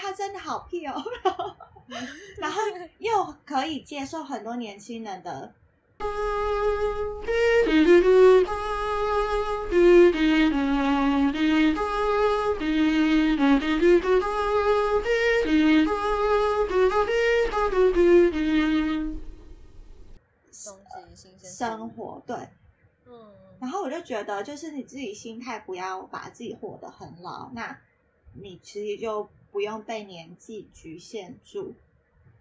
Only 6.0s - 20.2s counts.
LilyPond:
\new Staff \with { instrumentName = "viola" } { \time 4/4 \tempo 4 = 146 gis'2. ais'4 | dis'8 f'8 fis'4 gis'2~ | gis'4 f'4 dis'4 cis'4~ | cis'4 dis'4 gis'2 |
dis'2 cis'8 dis'8 f'8 fis'8 | gis'2 ais'4 dis'4 | gis'2 fis'8 gis'8 ais'4 | gis'8 fis'8 f'4 dis'2 | }